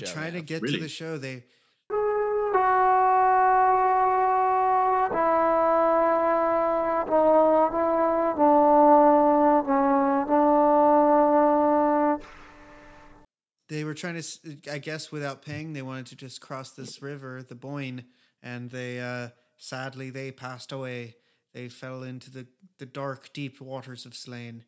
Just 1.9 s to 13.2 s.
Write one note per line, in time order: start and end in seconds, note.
1.90 2.53 G#4
2.53 5.11 F#4
5.13 7.06 E4
7.07 7.71 D#4
7.71 8.35 E4
8.35 9.64 D4
9.64 10.27 C#4
10.27 12.20 D4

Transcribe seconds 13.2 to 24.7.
they were trying to, I guess, without paying, they wanted to just cross this river, the Boyne, and they uh, sadly they passed away. They fell into the the dark, deep waters of Slane.